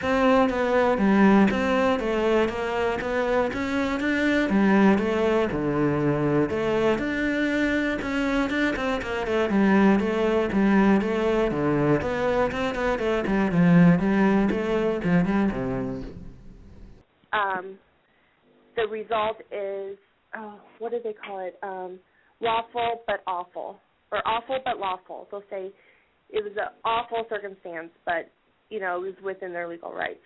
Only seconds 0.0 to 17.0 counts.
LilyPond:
\new Staff \with { instrumentName = "cello" } { \time 4/4 \tempo 4 = 120 c'4 b4 g4 c'4 | a4 ais4 b4 cis'4 | d'4 g4 a4 d4~ | d4 a4 d'2 |
cis'4 d'8 c'8 ais8 a8 g4 | a4 g4 a4 d4 | b4 c'8 b8 a8 g8 f4 | g4 a4 f8 g8 c4 | }